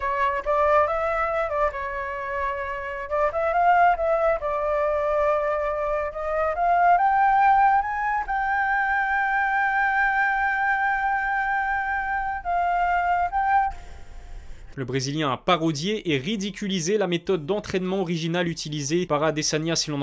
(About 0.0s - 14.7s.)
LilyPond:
\new Staff \with { instrumentName = "flute" } { \time 4/4 \tempo 4 = 140 cis''4 d''4 e''4. d''8 | cis''2.~ cis''16 d''8 e''16~ | e''16 f''4 e''4 d''4.~ d''16~ | d''2~ d''16 dis''4 f''8.~ |
f''16 g''2 gis''4 g''8.~ | g''1~ | g''1~ | g''4 f''2 g''4 | }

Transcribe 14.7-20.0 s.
Le Brésilien a parodié et ridiculisé la méthode d'entraînement originale utilisée par Adesanya si l'on